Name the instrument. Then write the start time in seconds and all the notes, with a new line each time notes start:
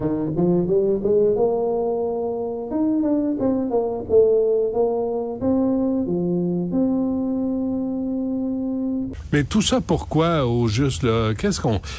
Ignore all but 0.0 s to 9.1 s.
tuba
0.00 D#3
0.36 F3
0.67 G3
1.03 G#3
1.36 A#3
2.70 D#4
3.02 D4
3.39 C4
3.70 A#3
4.09 A3
4.73 A#3
5.41 C4
6.06 F3
6.71 C4